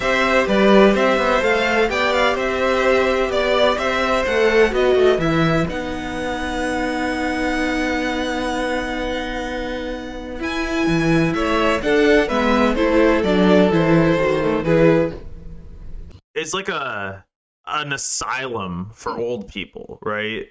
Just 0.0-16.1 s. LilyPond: <<
  \new Staff \with { instrumentName = "violin" } { \time 4/4 \tempo 4 = 127 e''4 d''4 e''4 f''4 | g''8 f''8 e''2 d''4 | e''4 fis''4 dis''4 e''4 | fis''1~ |
fis''1~ | fis''2 gis''2 | e''4 fis''4 e''4 c''4 | d''4 c''2 b'4 | }
  \new Staff \with { instrumentName = "violin" } { \time 4/4 c''4 b'4 c''2 | d''4 c''2 d''4 | c''2 b'2~ | b'1~ |
b'1~ | b'1 | cis''4 a'4 b'4 a'4~ | a'2. gis'4 | }
  \new Staff \with { instrumentName = "viola" } { \time 4/4 g'2. a'4 | g'1~ | g'4 a'4 fis'4 e'4 | dis'1~ |
dis'1~ | dis'2 e'2~ | e'4 d'4 b4 e'4 | d'4 e'4 fis'8 a8 e'4 | }
  \new Staff \with { instrumentName = "cello" } { \time 4/4 c'4 g4 c'8 b8 a4 | b4 c'2 b4 | c'4 a4 b8 a8 e4 | b1~ |
b1~ | b2 e'4 e4 | a4 d'4 gis4 a4 | fis4 e4 dis4 e4 | }
>>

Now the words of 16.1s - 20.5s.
It's like a an asylum for mm. old people, right?